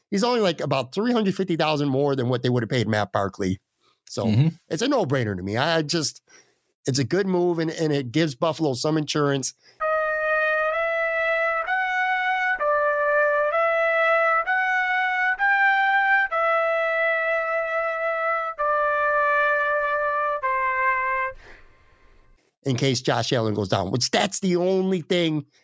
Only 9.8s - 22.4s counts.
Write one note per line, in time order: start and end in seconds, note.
9.80 10.71 D#5
10.71 11.63 E5
11.66 12.59 F#5
12.59 13.51 D5
13.51 14.44 E5
14.45 15.38 F#5
15.38 16.30 G5
16.30 18.57 E5
18.57 20.42 D5
20.42 21.34 C5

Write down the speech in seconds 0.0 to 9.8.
He's only like about 350,000 more than what they would have paid Matt Barkley. So mm-hmm. it's a no brainer to me. I just, it's a good move and, and it gives Buffalo some insurance